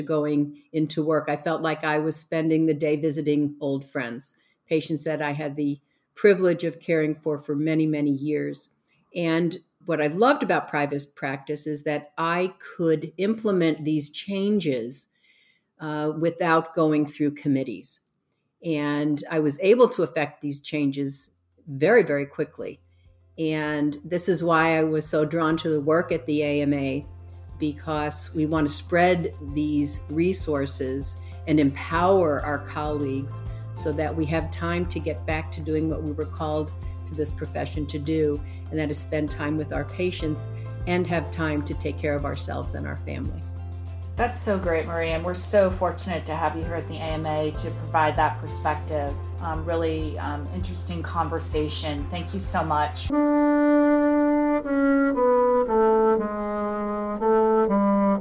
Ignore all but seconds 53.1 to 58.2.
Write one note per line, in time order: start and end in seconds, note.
53.10 54.63 D4
54.63 55.14 C#4
55.14 55.65 B3
55.67 56.17 A3
56.17 57.19 G#3
57.19 57.68 A3
57.68 58.18 G3